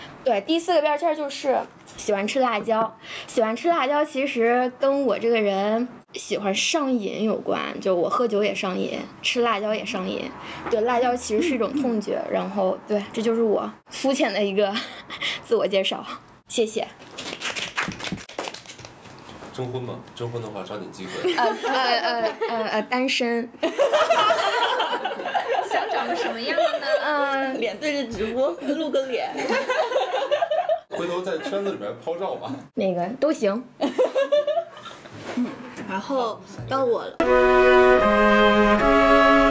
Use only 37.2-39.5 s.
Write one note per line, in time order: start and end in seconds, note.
37.20 37.97 B3
37.20 37.99 F#4
37.20 38.00 B4
37.27 38.79 D#5
37.99 38.79 G#3
37.99 39.51 G#4
37.99 38.77 C5
38.77 39.51 C#4
38.77 39.51 C#5
38.77 39.51 E5